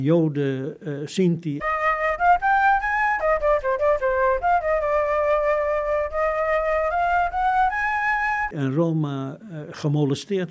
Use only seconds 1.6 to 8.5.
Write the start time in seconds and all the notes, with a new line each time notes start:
1.60 D#5
2.18 F5
2.41 G5
2.80 G#5
3.19 D#5
3.40 D5
3.62 C5
3.78 D5
4.00 C5
4.40 F5
4.60 D#5
4.80 D5
6.10 D#5
6.90 F5
7.31 F#5
7.69 G#5